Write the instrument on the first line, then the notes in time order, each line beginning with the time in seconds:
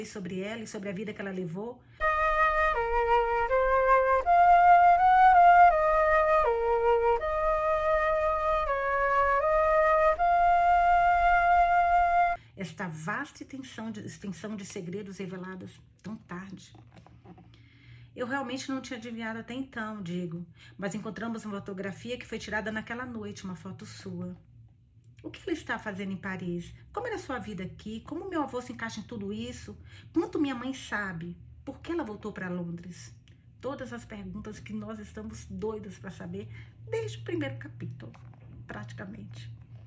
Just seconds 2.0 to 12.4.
flute
2.00 D#5
2.74 A#4
3.48 C5
4.24 F5
4.97 F#5
5.34 F5
5.70 D#5
6.44 A#4
7.19 D#5
8.66 C#5
9.40 D#5
10.17 F5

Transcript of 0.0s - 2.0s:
sobre ela e sobre a vida que ela levou?